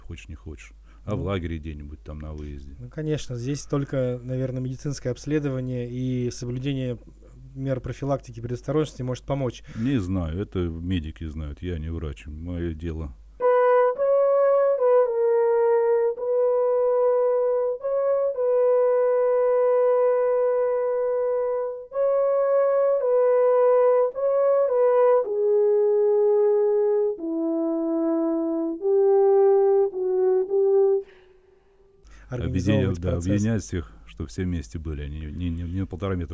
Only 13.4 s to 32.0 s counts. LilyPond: \new Staff \with { instrumentName = "horn" } { \time 4/4 \tempo 4 = 109 b'4 cis''4. b'8 ais'4~ | ais'4 b'2. | cis''4 b'2.~ | b'2.~ b'8 cis''8~ |
cis''4. b'2 cis''8~ | cis''8 b'4 gis'2~ gis'8~ | gis'4 e'2. | g'2 fis'4 g'4 | }